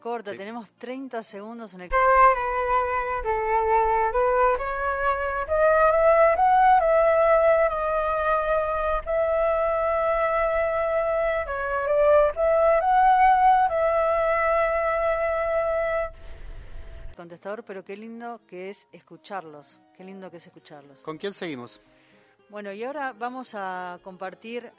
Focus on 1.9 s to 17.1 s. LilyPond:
\new Staff \with { instrumentName = "flute" } { \time 4/4 \tempo 4 = 135 c''4 b'2 a'4~ | a'4 b'4 cis''2 | dis''4 e''4 fis''4 e''4~ | e''4 dis''2. |
e''1~ | e''4. cis''4 d''4 e''8~ | e''8 fis''2 e''4.~ | e''1 | }